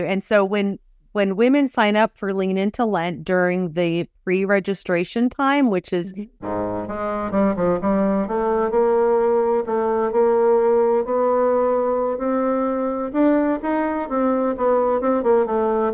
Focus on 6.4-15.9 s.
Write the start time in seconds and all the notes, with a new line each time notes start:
6.42 G#2
6.88 G#3
7.31 G3
7.56 F3
7.81 G3
8.27 A3
8.70 A#3
9.66 A3
10.12 A#3
11.04 B3
12.18 C4
13.12 D4
13.62 D#4
14.08 C4
14.57 B3
15.00 C4
15.23 A#3
15.46 A3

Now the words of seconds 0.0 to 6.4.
And so when when women sign up for Lean Into Lent during the pre registration time, which is mm-hmm.